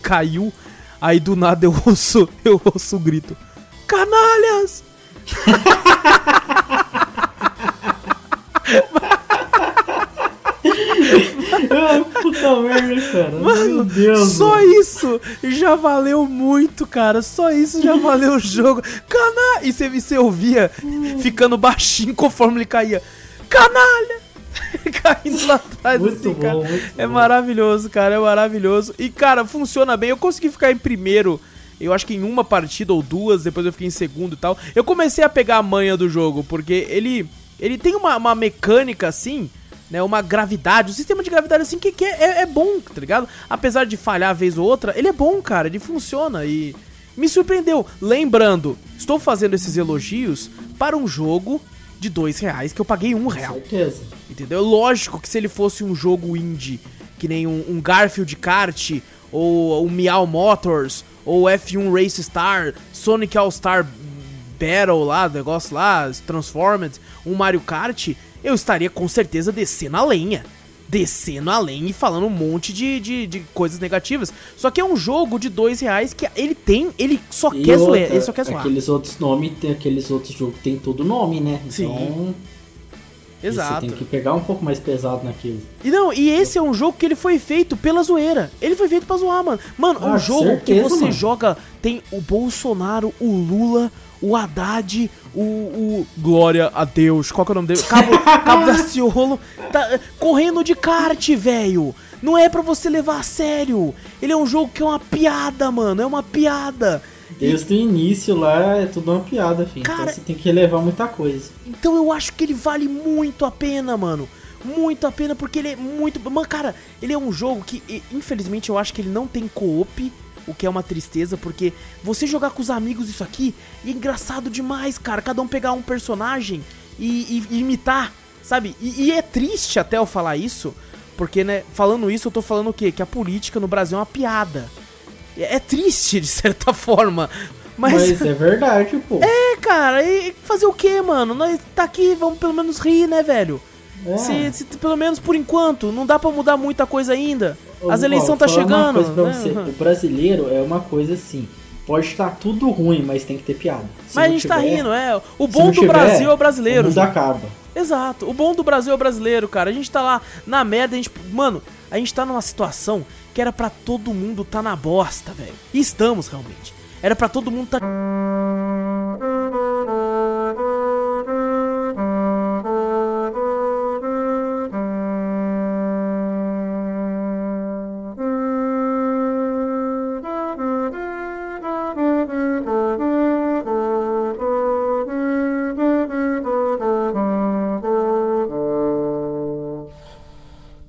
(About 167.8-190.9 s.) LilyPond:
\new Staff \with { instrumentName = "bassoon" } { \time 4/4 \tempo 4 = 87 g2 c'8 b8 a4 | b4 c'4 g4 a4 | b4 c'4 g2~ | g2. c'4~ |
c'2 e'8 c'8 f'4 | e'8 d'8 cis'8 a8 d'4 a4 | b4 cis'4 d'8 cis'8 b8 a8 | g4 a4 d2 | }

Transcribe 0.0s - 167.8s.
caiu. Aí do nada eu ouço, eu ouço o grito: Canalhas! Puta merda, cara. Mano, Meu Deus. Só mano. isso já valeu muito, cara. Só isso já valeu o jogo. Canalha! E você, você ouvia ficando baixinho conforme ele caía. Canalha! Caindo lá atrás muito assim, bom, cara. é bom. maravilhoso, cara. É maravilhoso. E, cara, funciona bem. Eu consegui ficar em primeiro. Eu acho que em uma partida ou duas, depois eu fiquei em segundo e tal. Eu comecei a pegar a manha do jogo, porque ele. Ele tem uma, uma mecânica assim né, uma gravidade, um sistema de gravidade assim que, que é, é, bom, tá ligado? Apesar de falhar vez ou outra, ele é bom, cara, ele funciona e me surpreendeu. Lembrando, estou fazendo esses elogios para um jogo de dois reais que eu paguei um real. Certeza. Entendeu? Lógico que se ele fosse um jogo indie, que nem um, um Garfield Kart, ou um Meow Motors, ou F1 Race Star, Sonic All Star Battle lá, negócio lá, Transformed, um Mario Kart, eu estaria com certeza descendo a lenha. Descendo a lenha e falando um monte de, de, de coisas negativas. Só que é um jogo de dois reais que ele tem, ele só e quer outra, zoar. Ele só quer zoar. Aqueles outros nomes, tem aqueles outros jogos que tem todo nome, né? Sim. Então. Exato. Você tem que pegar um pouco mais pesado naquilo. E não, e esse é um jogo que ele foi feito pela zoeira. Ele foi feito pra zoar, mano. Mano, Ah, um jogo certeza, que você mano. joga tem o Bolsonaro, o Lula, o Haddad, o, o Glória a Deus, qual que é o nome dele? Cabo, Cabo Daciolo, tá, correndo de kart, velho. Não é pra você levar a sério. Ele é um jogo que é uma piada, mano. É uma piada. Desde o início lá é tudo uma piada, filho. Cara- Então você tem que relevar muita coisa. Então eu acho que ele vale muito a pena, mano. Muito a pena porque ele é muito. Mano, cara, ele é um jogo que, infelizmente, eu acho que ele não tem co-op. O que é uma tristeza, porque você jogar com os amigos isso aqui é engraçado demais, cara. Cada um pegar um personagem e, e- e imitar, sabe? E, e é triste até eu falar isso, porque, né, falando isso, eu tô falando o quê? Que a política no Brasil é uma piada. É, é triste, de certa forma. Mas, Mas, é verdade, pô. é, cara, e fazer o quê, mano? Nós tá aqui, vamos pelo menos rir, né, velho? É. Se, se pelo menos por enquanto, não dá pra mudar muita coisa ainda. Ô, As eleições tá chegando. né? O brasileiro é uma coisa assim. Pode estar tudo ruim, mas tem que ter piada. Se Mas a gente tá tiver, rindo, é. O bom do tiver, Brasil é o brasileiro. O mundo acaba. Exato. O bom do Brasil é o brasileiro, cara. A gente tá lá na merda, a gente. Mano, a gente tá numa situação que era pra todo mundo tá na bosta, velho. E estamos realmente. Era pra todo mundo tá,